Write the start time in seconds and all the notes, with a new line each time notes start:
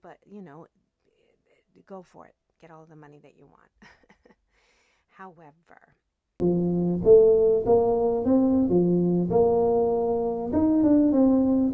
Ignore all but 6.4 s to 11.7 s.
6.40 F3
7.04 A3
7.65 A#3
8.25 C4
8.69 F3
9.30 A#3
10.53 D#4
10.83 D4
11.12 C4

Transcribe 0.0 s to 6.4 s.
But you know, go for it. Get all the money that you want. However,